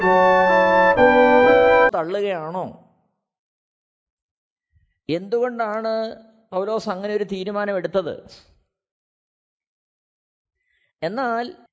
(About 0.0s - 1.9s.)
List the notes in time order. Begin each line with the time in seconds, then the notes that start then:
0.00 F#3 F#4 C#5 A5
0.48 E4
0.95 B3 D4 B4 G5
1.44 C#4 E4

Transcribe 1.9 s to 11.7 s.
തള്ളുകയാണോ? എന്തുകൊണ്ടാണ് പൗലോസ് അങ്ങനെ ഒരു തീരുമാനമെടുത്തത്? എന്നാൽ